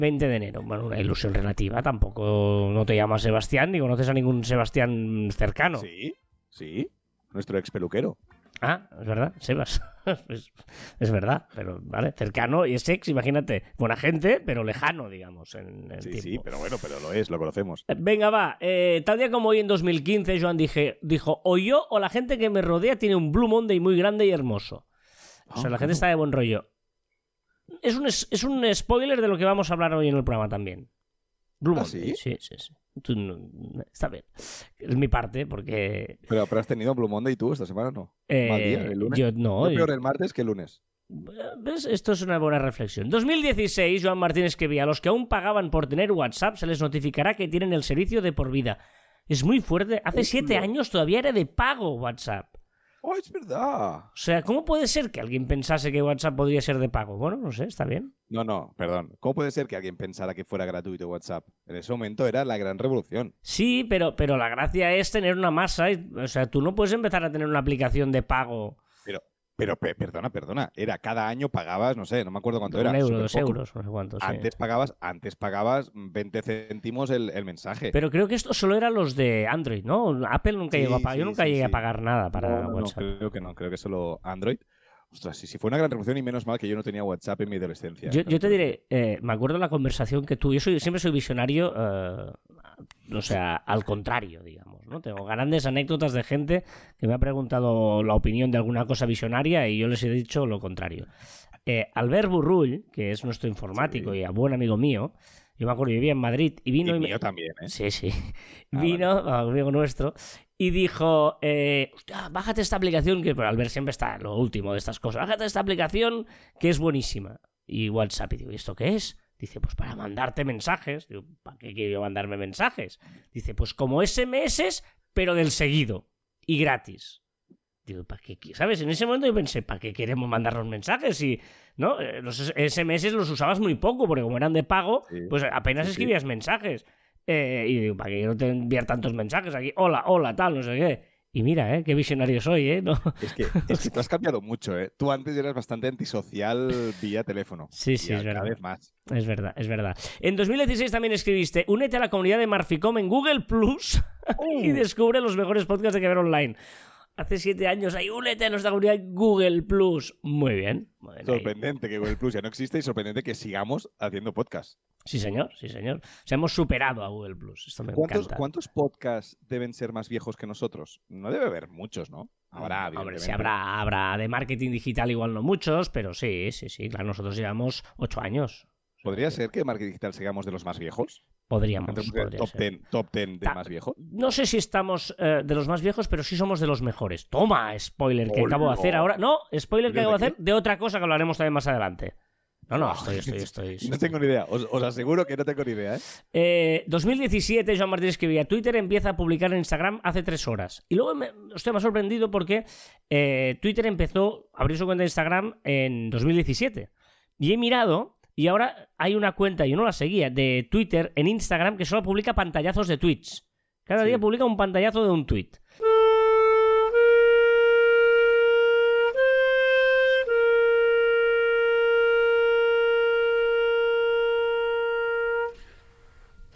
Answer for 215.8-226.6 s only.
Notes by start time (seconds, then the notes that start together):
215.80 A4
216.91 A#4
219.13 C5
220.25 A#4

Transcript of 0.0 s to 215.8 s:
20 de enero. Bueno, una ilusión relativa. Tampoco no te llamas Sebastián ni conoces a ningún Sebastián cercano. Sí, sí. Nuestro ex peluquero. Ah, es verdad, Sebas. es, es verdad, pero vale, cercano y es ex, imagínate. Buena gente, pero lejano, digamos, en el Sí, tiempo. sí, pero bueno, pero lo es, lo conocemos. Eh, Venga, va. eh, tal día como hoy en 2015, Joan dije, dijo, o yo o la gente que me rodea tiene un Blue Monday muy grande y hermoso. O sea, la gente está de buen rollo. Es un, es, es un spoiler de lo que vamos a hablar hoy en el programa también. Blue ¿Ah, Monday. sí? Sí, sí, sí. Tú no- está bien. Es mi parte, porque... Pero, pero has tenido Blue Monday tú esta semana, ¿no? eh, Mal día, el lunes. Yo no. Fue peor el martes que el lunes. ¿Ves? Esto es una buena reflexión. 2016, Joan Martín escribía, a los que aún pagaban por tener WhatsApp se les notificará que tienen el servicio de por vida. Es muy fuerte. Hace siete años todavía era de pago WhatsApp. ¡Oh, es verdad! O sea, ¿cómo puede ser que alguien pensase que WhatsApp podría ser de pago? Bueno, no sé, está bien. No, no, perdón. ¿Cómo puede ser que alguien pensara que fuera gratuito WhatsApp? En ese momento era la gran revolución. Sí, pero, pero la gracia es tener una masa. y- O sea, tú no puedes empezar a tener una aplicación de pago. Pero, pero, pe- perdona, perdona. Era cada año pagabas, no sé, no me acuerdo cuánto Un era. euro, superpoco. dos euros, no sé cuánto. sí. Antes pagabas, antes pagabas 20 céntimos el, el mensaje. Pero creo que esto solo eran los de Android, ¿no? Apple nunca Sí, llegó a pagar. Yo nunca llegué a pagar nada para No, no, no, WhatsApp. creo que no, creo que solo Android. Ostras, sí, sí, fue una gran revolución y menos mal que yo no tenía WhatsApp en mi adolescencia. Yo, yo te diré, eh, me acuerdo la conversación que tú, yo soy, siempre soy visionario, eh, o sea, al contrario, digamos, ¿no? Tengo grandes anécdotas de gente que me ha preguntado la opinión de alguna cosa visionaria y yo les he dicho lo contrario. Eh, Albert Burrull, que es nuestro informático Sí. y a buen amigo mío, yo me acuerdo, yo vivía en Madrid y vino Y y me- mío también, ¿eh? Sí, sí. Ah, Vino, amigo nuestro, y dijo, eh, "Hostia, bájate esta aplicación, que pero Albert siempre está lo último de estas cosas, bájate esta aplicación que es buenísima. Y WhatsApp, y digo, ¿y esto qué es? Dice, pues para mandarte mensajes. Digo, ¿para qué quiero mandarme mensajes? Dice, pues como SMS, pero del seguido. Y gratis. Digo, ¿para qué? ¿Sabes? En ese momento yo pensé, ¿para qué queremos mandarnos mensajes? Y, ¿no? Eh, Los SMS los usabas muy poco, porque como eran de pago, Sí. pues apenas Sí, sí. escribías mensajes. Eh, y digo, ¿para qué no te enviar tantos mensajes aquí? Hola, hola, tal, no sé qué. Y mira, ¿eh? Qué visionario soy, ¿eh? No. Es que, es que tú has cambiado mucho, ¿eh? Tú antes eras bastante antisocial vía teléfono. Sí, sí, es cada verdad. vez más. Es verdad, es verdad. En 2016 también escribiste, únete a la comunidad de Marficom en Google Plus y descubre los mejores podcasts de que ver online. Hace siete años ahí, únete a nuestra comunidad Google Plus. Muy bien. muy bien, ahí. Sorprendente que Google Plus ya no existe y sorprendente que sigamos haciendo podcast. Sí, señor, sí, señor. O sea, hemos superado a Google Plus. Esto me ¿Cuántos, encanta. ¿Cuántos podcasts deben ser más viejos que nosotros? No debe haber muchos, ¿no? Habrá, Hombre, sí, habrá, habrá de marketing digital igual no muchos, pero sí, sí, sí. Claro, nosotros llevamos ocho años. ¿Podría ser que de marketing digital sigamos de los más viejos? Podríamos. Entonces, podría top ser. 10 top 10 de Ta- más viejos. No sé si estamos eh, de los más viejos, pero sí somos de los mejores. Toma, spoiler que acabo de hacer ahora. No, spoiler que ¿De acabo de hacer de otra cosa que hablaremos también más adelante. No, no, estoy, estoy, estoy. no tengo ni idea. Os, os, aseguro que no tengo ni idea, ¿eh? eh 2017, Joan Martín escribía, Twitter empieza a publicar en Instagram hace tres horas. Y luego me, me ha sorprendido porque eh, Twitter empezó a abrir su cuenta de Instagram en 2017. Y he mirado y ahora hay una cuenta, yo no la seguía, de Twitter en Instagram que solo publica pantallazos de tweets. Cada día publica un pantallazo de un tweet.